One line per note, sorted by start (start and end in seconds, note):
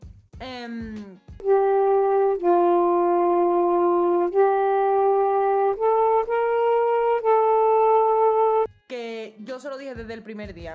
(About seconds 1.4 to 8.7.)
1.40 2.37 G4
2.37 4.30 F4
4.30 5.75 G4
5.76 6.24 A4
6.26 7.21 A#4
7.21 8.66 A4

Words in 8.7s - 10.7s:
que yo se lo dije desde el primer día.